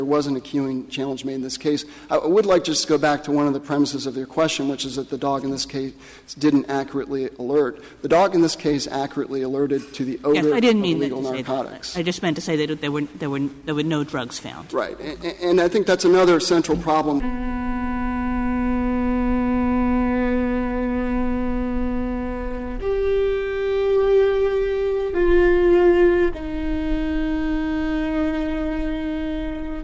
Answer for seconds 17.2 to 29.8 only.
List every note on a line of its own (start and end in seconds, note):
17.20 22.79 B3
22.81 25.14 G4
25.14 26.31 F4
26.33 29.84 D#4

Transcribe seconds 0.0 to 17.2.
wasn't a cueing challenge made in this case. I would like just to go back to one of the premises of your question, which is that the dog in this case didn't accurately alert. The dog in this case accurately alerted to the odor I didn't of mean illegal to narcotics. I just meant to say that there were, there, were, there were no drugs found. Right. And, and I think that's another central problem